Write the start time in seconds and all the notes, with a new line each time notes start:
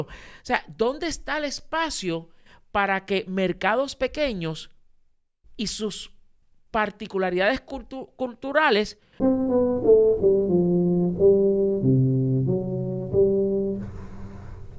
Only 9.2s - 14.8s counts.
9.20 C4
9.48 B3
9.83 A3
10.21 G3
10.48 F3
11.18 G3
11.82 C3
12.46 F#3
13.11 G3